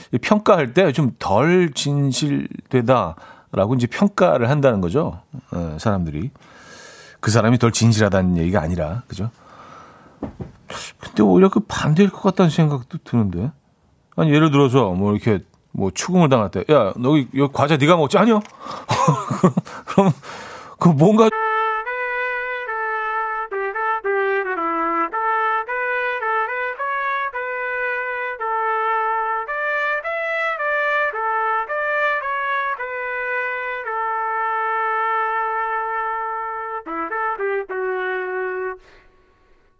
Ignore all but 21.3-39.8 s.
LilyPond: \new Staff \with { instrumentName = "trumpet" } { \time 4/4 \tempo 4 = 110 a'4 b'4. a'4. | g'8 a'8 g'8. fis'16 e'4 a'4 | b'4 a'8 b'8 cis''4 b'4~ | b'4 a'2 d''4 |
e''4 d''4 a'4 d''4 | cis''4 b'2 a'4~ | a'1~ | a'8 e'8 a'8 g'8 fis'2 | }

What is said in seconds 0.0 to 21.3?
평가할 때좀덜 진실되다라고 이제 평가를 한다는 거죠. 네, 사람들이. 그 사람이 덜 진실하다는 얘기가 아니라, 그죠? 근데 오히려 그 반대일 것 같다는 생각도 드는데. 아니, 예를 들어서 뭐 이렇게 뭐 추궁을 당할 때, 야, 너 여기 과자 네가 먹지? 아니요. 그럼, 그 뭔가